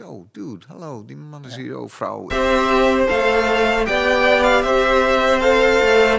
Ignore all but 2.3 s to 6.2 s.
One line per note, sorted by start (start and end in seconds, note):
2.30 3.07 C4
2.30 3.07 G4
2.30 3.87 C5
2.30 3.04 E5
3.07 3.88 A3
3.07 3.85 A4
3.07 3.85 F5
3.85 4.63 B3
3.85 5.41 G4
3.85 4.64 D5
3.85 4.43 G5
4.43 4.62 F5
4.62 5.80 C4
4.62 6.18 C5
4.62 5.40 E5
5.40 6.18 A4
5.40 6.18 F5
5.81 6.18 A3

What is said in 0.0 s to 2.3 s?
oh, dude, hallo, die man is hier ook, vrouw